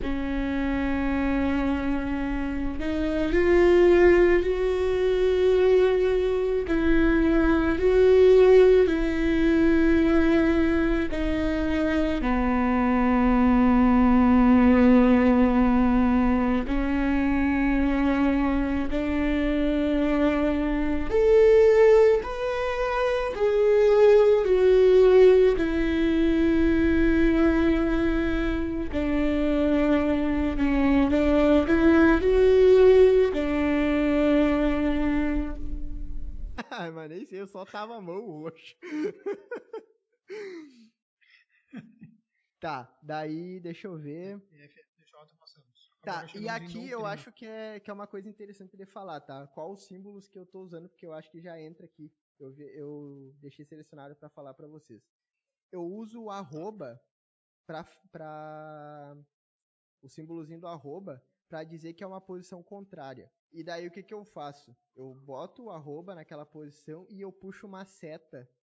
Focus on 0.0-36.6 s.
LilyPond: \new Staff \with { instrumentName = "viola" } { \time 4/4 \tempo 4 = 54 cis'2~ cis'8 dis'8 f'4 | fis'2 e'4 fis'4 | e'2 dis'4 b4~ | b2. cis'4~ |
cis'4 d'2 a'4 | b'4 gis'4 fis'4 e'4~ | e'2 d'4. cis'8 | d'8 e'8 fis'4 d'2 | }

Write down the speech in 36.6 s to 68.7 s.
Mas nem sei, eu só tava a mão roxo. tá, daí deixa eu ver. Tá, e aqui eu acho que é, que é uma coisa interessante de falar, tá? Qual os símbolos que eu tô usando, porque eu acho que já entra aqui. Eu, eu deixei selecionado para falar para vocês. Eu uso o arroba pra, pra o símbolozinho do arroba para dizer que é uma posição contrária. E daí o que, que eu faço? Eu boto o arroba naquela posição e eu puxo uma seta